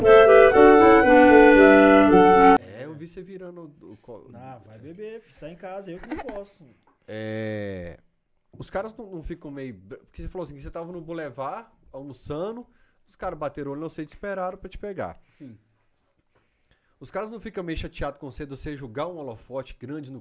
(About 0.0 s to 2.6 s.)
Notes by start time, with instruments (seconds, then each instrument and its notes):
0.00 tuba A3, clarinet A4 C5, flute E5
0.25 clarinet G4 B4
0.49 tuba D4, clarinet F#4 A4, flute F#5
0.77 tuba C#4, clarinet E4
1.02 tuba B3, clarinet D4 B4
1.29 tuba A3
1.55 tuba G3, flute E5
2.07 tuba F#3, clarinet A4, flute F#5
2.34 clarinet C#4